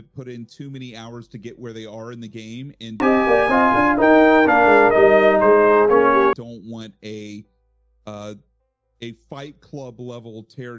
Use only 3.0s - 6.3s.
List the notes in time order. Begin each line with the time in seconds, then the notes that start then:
3.00 C4 G4 D#5 G#5
3.26 A#3 D5
3.48 C4 F4 D#5
3.74 D4 F5
3.97 D#4 A#4 G5
4.46 A#3 D4 F5
4.65 G#3
4.90 G3 D#4 D#5
5.40 G#3 G#4 C5
5.89 A#3 C#4 C#5
6.12 G4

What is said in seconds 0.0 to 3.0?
put in too many hours to get where they are in the game and